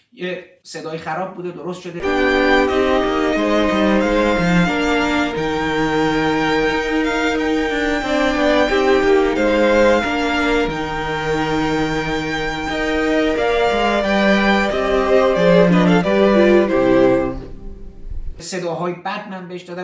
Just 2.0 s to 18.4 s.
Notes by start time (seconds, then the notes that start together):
2.00 B3 D4 G4 G5
2.67 C4 D#4 D#5
3.04 A#3
3.35 G#3 C5
3.71 G3
4.00 G#3 F5
4.38 F3
4.66 A#3 D4 A#4
5.34 D#3 D#4 G5
6.70 D#4
7.03 F5
7.39 G5
7.70 D4
8.02 C4 D4 D5
8.35 B3
8.68 C4 D#4 G4
9.03 A#3
9.35 G#3 C5 F5
10.01 A#3 D4 A#4
10.67 D#3 D#4 G5
12.68 D#4 A#4 D#5
13.36 A#3 D5 F5
13.71 G#3
14.03 G3 B4 G5
14.70 C4 G4 D#5
15.05 C5
15.34 F3 G#4 D5
15.69 D4 B4 D#5
15.86 A4 F5
16.02 G3 G4 B4 D5
16.34 F4
16.67 C3 E4 G4 C5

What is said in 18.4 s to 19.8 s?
صداهای بد من بهش دادم.